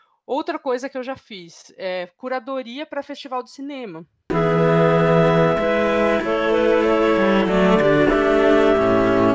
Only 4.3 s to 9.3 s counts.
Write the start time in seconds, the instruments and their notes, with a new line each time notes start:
4.30 cello E3 B3, clarinet G#4 E5
5.56 cello G#3 E4, clarinet B4
6.21 cello A3, clarinet A4 C#5
6.51 clarinet B4
6.84 clarinet C#5
7.17 cello G3
7.45 cello F#3 A3, clarinet D5
7.75 cello D3, clarinet G4
7.81 cello D4
7.95 clarinet F#4
8.08 cello A3, clarinet G4 E5
8.76 cello A2 C#4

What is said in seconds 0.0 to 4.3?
Outra coisa que eu já fiz é curadoria para festival de cinema.